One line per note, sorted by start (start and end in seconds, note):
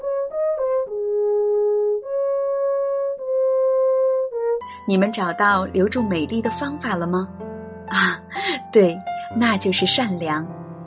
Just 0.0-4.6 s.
0.00 0.29 C#5
0.30 0.58 D#5
0.58 0.87 C5
0.87 2.02 G#4
2.02 3.17 C#5
3.18 4.31 C5
4.31 4.60 A#4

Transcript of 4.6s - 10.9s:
你们找到留住美丽的方法了吗？啊对那就是善良。